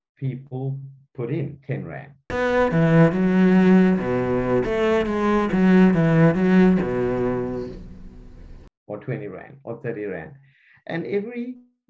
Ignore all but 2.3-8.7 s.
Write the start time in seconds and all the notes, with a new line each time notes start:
2.30 B3
2.71 E3
3.12 F#3
3.98 B2
4.64 A3
5.05 G#3
5.52 F#3
5.94 E3
6.35 F#3
6.81 B2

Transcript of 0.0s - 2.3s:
people put in 10 Rand